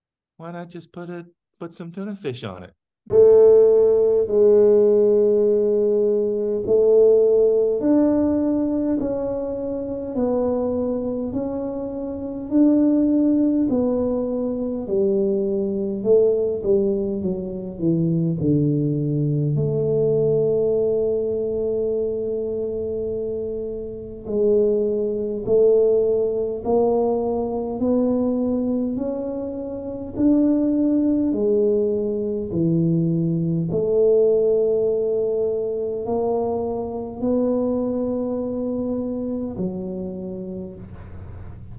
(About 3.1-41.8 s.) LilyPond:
\new Staff \with { instrumentName = "tuba" } { \time 4/4 \tempo 4 = 51 a4 gis2 a4 | d'4 cis'4 b4 cis'4 | d'4 b4 g4 a8 g8 | fis8 e8 d4 a2~ |
a2 gis4 a4 | ais4 b4 cis'4 d'4 | gis4 e4 a2 | ais4 b2 fis4 | }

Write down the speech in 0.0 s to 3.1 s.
why not just put it put some tuna fish on it